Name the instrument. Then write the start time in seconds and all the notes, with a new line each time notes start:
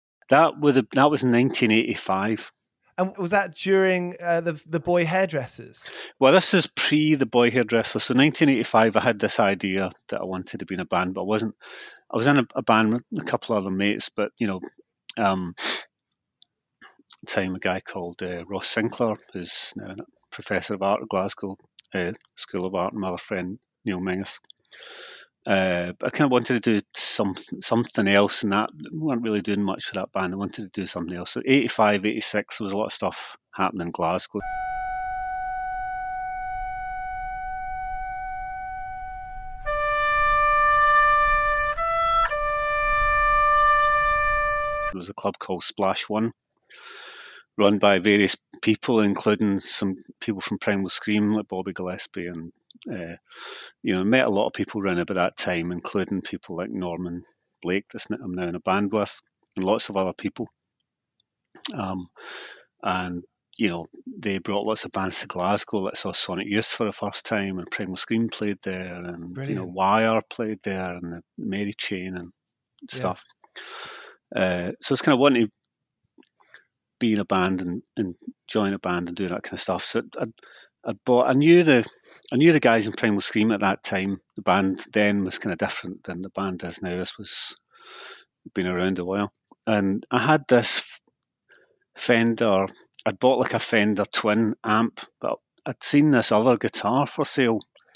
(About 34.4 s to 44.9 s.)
oboe
34.40 F#5
39.65 D5
41.76 E5
42.29 D5